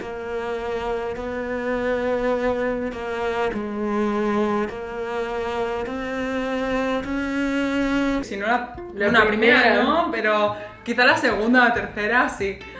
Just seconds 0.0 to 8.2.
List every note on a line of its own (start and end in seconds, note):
0.00 1.16 A#3
1.16 2.91 B3
2.91 3.50 A#3
3.53 4.68 G#3
4.68 5.86 A#3
5.86 7.03 C4
7.04 8.21 C#4